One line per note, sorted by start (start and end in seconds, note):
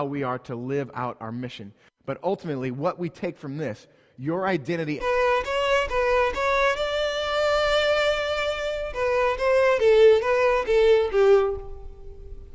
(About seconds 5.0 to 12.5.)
5.00 5.43 B4
5.44 5.88 C#5
5.89 6.32 B4
6.34 6.75 C#5
6.75 8.93 D5
8.93 9.37 B4
9.38 9.79 C5
9.79 10.21 A4
10.21 10.65 B4
10.66 11.09 A4
11.11 11.55 G4